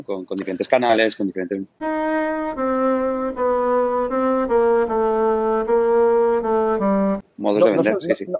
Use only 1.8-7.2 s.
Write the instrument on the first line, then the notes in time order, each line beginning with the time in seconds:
bassoon
1.80 D#4
2.56 C4
3.36 B3
4.09 C4
4.48 A#3
4.88 A3
5.66 A#3
6.42 A3
6.79 G3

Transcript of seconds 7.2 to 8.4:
modos No, de vender. sol- sí, sí.